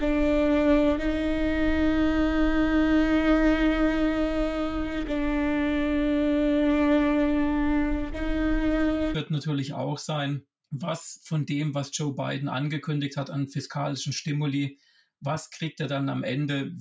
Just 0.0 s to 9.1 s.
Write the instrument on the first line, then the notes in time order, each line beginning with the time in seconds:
viola
0.00 D4
0.98 D#4
5.07 D4
8.13 D#4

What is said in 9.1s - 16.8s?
wird natürlich auch sein, was von dem, was Joe Biden angekündigt hat an fiskalischen Stimuli, was kriegt er dann am Ende